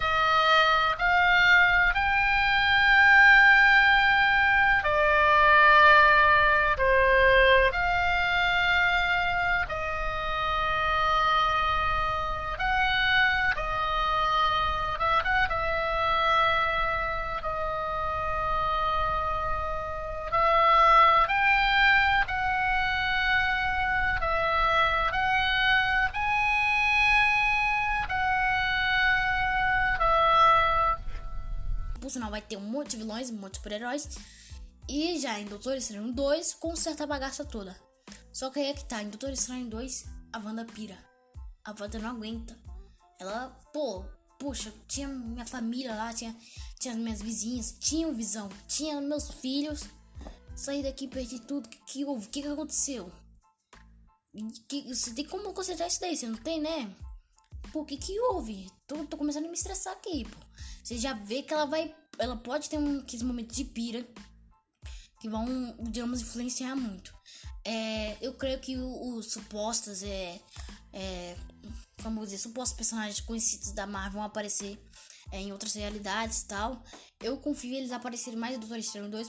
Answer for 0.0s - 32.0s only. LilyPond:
\new Staff \with { instrumentName = "oboe" } { \time 4/4 \tempo 4 = 62 dis''4 f''4 g''2~ | g''4 d''2 c''4 | f''2 dis''2~ | dis''4 fis''4 dis''4. e''16 fis''16 |
e''2 dis''2~ | dis''4 e''4 g''4 fis''4~ | fis''4 e''4 fis''4 gis''4~ | gis''4 fis''2 e''4 | }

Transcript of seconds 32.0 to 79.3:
por sinal vai ter um monte de vilões, um monte de super-heróis. E já em Doutor Estranho 2, conserta a bagaça toda. Só que aí é que tá, em Doutor Estranho 2, a Wanda pira. A Wanda não aguenta. Ela, pô, puxa, tinha minha família lá, tinha, tinha minhas vizinhas, tinha visão, tinha meus filhos. Saí daqui, perdi tudo. O que, que houve? O que, que aconteceu? Que, você tem como consertar isso daí, você não tem, né? Pô, o que que houve? Tô, tô começando a me estressar aqui, pô. Você já vê que ela vai. Ela pode ter um, aqueles momentos de pira que vão, digamos, influenciar muito. É, eu creio que os supostos é, é como dizer, supostos personagens conhecidos da Marvel vão aparecer é, em outras realidades e tal. Eu confio em eles aparecerem mais do Doutor Estranho 2,